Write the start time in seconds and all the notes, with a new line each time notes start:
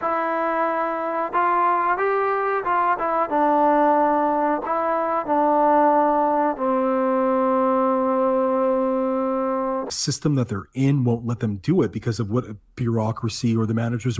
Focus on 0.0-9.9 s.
0.01 E4
1.32 F4
1.98 G4
2.64 F4
2.98 E4
3.29 D4
4.65 E4
5.25 D4
6.57 C4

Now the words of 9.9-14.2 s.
system that they're in won't let them do it because of what bureaucracy or the managers